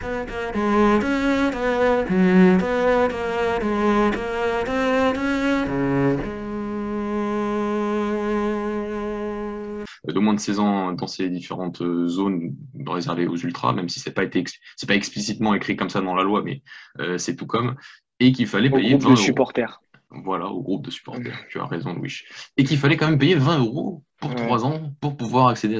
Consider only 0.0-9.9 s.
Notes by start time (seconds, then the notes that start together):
0.01 B3
0.28 A#3
0.53 G#3
1.01 C#4
1.53 B3
2.08 F#3
2.60 B3
3.10 A#3
3.61 G#3
4.14 A#3
4.66 C4
5.15 C#4
5.66 C#3
6.24 G#3